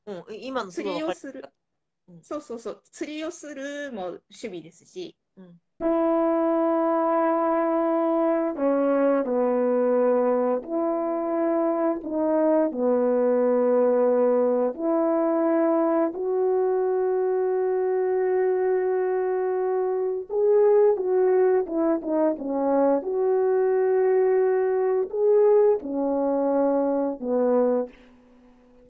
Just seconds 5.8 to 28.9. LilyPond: \new Staff \with { instrumentName = "horn" } { \time 4/4 \tempo 4 = 87 e'1 | cis'4 b2 e'4~ | e'4 dis'4 b2~ | b4 e'2 fis'4~ |
fis'1~ | fis'4 gis'4 fis'4 e'8 dis'8 | cis'4 fis'2. | gis'4 cis'2 b4 | }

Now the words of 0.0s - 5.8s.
うん、うん。今のす釣りをする。うんそうそうそう。釣りをするも趣味ですし、うん